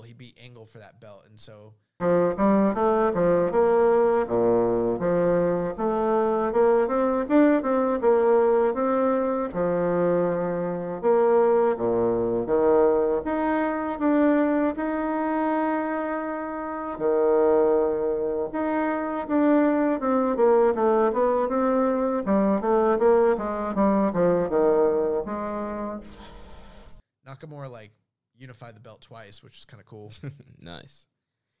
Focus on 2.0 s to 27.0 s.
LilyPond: \new Staff \with { instrumentName = "bassoon" } { \time 4/4 \tempo 4 = 80 f8 g8 a8 f8 ais4 ais,4 | f4 a4 ais8 c'8 d'8 c'8 | ais4 c'4 f2 | ais4 ais,4 dis4 dis'4 |
d'4 dis'2. | dis2 dis'4 d'4 | c'8 ais8 a8 b8 c'4 g8 a8 | ais8 gis8 g8 f8 dis4 gis4 | }